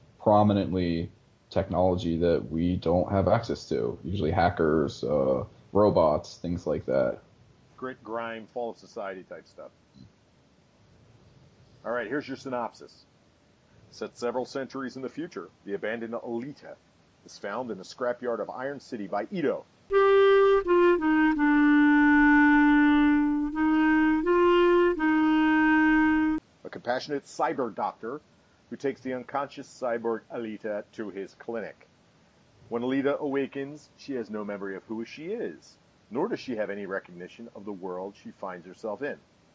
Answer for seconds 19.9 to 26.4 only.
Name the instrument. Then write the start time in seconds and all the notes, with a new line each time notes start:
clarinet
19.90 G4
20.65 F4
20.97 D#4
21.35 D4
23.52 D#4
24.23 F4
24.96 D#4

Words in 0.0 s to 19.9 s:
prominently technology that we don't have access to. Usually hackers, uh, robots, things like that. Grit, grime, fall of society type stuff. All right, here's your synopsis. Set several centuries in the future, the abandoned Alita is found in the scrapyard of Iron City by Ido,